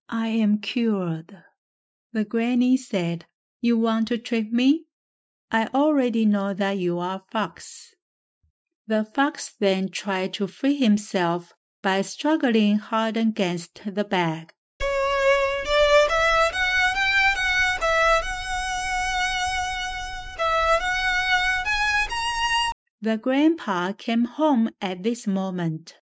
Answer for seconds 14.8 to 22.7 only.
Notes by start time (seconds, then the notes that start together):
14.80 C#5
15.65 D5
16.09 E5
16.52 F#5
16.94 G5
17.35 F#5
17.81 E5
18.22 F#5
20.38 E5
20.80 F#5
21.64 G#5
22.09 A#5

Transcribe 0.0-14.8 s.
I am cured. The granny said, You want to trick me? I already know that you are a fox. The fox then tried to free himself by struggling hard against the bag.